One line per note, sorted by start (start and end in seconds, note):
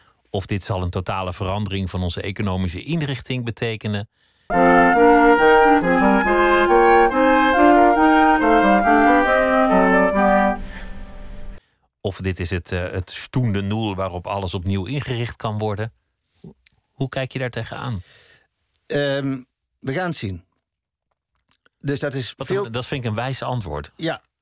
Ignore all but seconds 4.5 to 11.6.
4.50 4.93 F3
4.50 4.95 C4
4.50 4.95 A4
4.50 5.36 F5
4.93 5.36 A#3
4.93 5.38 D4
4.93 5.81 A#4
5.37 5.81 D#3
5.37 5.59 D#4
5.37 5.81 G5
5.62 5.82 D4
5.81 5.99 F3
5.81 6.24 C4
5.81 6.01 G#4
5.81 6.67 G#5
5.99 6.21 G3
5.99 6.23 A#4
6.24 6.67 G#3
6.24 7.10 F4
6.24 6.68 C5
6.67 7.10 A#3
6.67 7.09 C#5
6.67 7.10 G5
7.09 7.53 C4
7.09 7.53 D#4
7.09 7.74 C5
7.09 7.53 G#5
7.53 7.96 D4
7.53 7.95 F4
7.53 7.96 F5
7.76 8.39 A#4
7.95 8.81 D#4
7.95 8.39 D#4
7.95 8.39 G5
8.39 8.61 A3
8.39 8.82 C5
8.39 9.23 F5
8.61 8.83 G3
8.82 9.05 A3
8.82 9.26 D4
8.82 9.68 G4
9.05 9.25 B3
9.23 9.68 C4
9.23 10.12 C4
9.23 9.88 D#5
9.68 10.11 F#3
9.68 10.11 A4
9.90 10.55 D5
10.11 10.54 G3
10.11 10.57 B3
10.11 10.58 G4